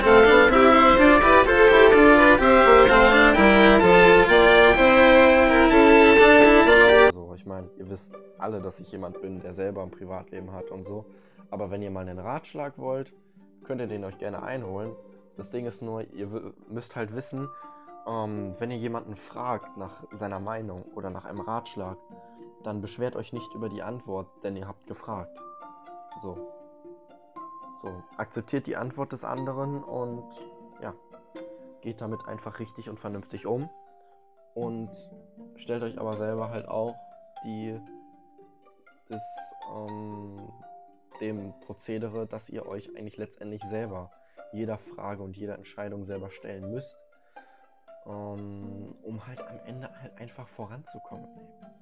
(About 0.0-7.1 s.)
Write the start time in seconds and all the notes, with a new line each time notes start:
0.00 A3 C4 A4
0.06 F5
0.25 B3 D4
0.48 C4 E4 G4 E5
0.73 C5
0.97 D4 F4 D5
1.20 E4 G4 B4
1.45 F4 A4 C5
1.68 E4 G4
1.90 D4 F4 D5
2.16 B4
2.38 C4 G4 C5 E5
2.65 A#3
2.87 A3 C4 F5
3.11 D4
3.32 G3 E4 A#4 G5
3.78 F3 F4 A4 A5
4.28 A#3 D5 G5
4.75 C4 E4 C5
5.48 A#4
5.69 C#4 A4 A5
6.18 D4
6.44 E4
6.64 A#3 F4 D5
6.80 D5
6.89 G4